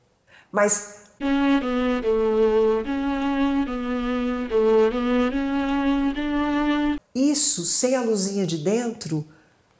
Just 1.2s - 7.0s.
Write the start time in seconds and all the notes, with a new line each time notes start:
1.20 C#4
1.61 B3
2.02 A3
2.85 C#4
3.67 B3
4.50 A3
4.91 B3
5.31 C#4
6.15 D4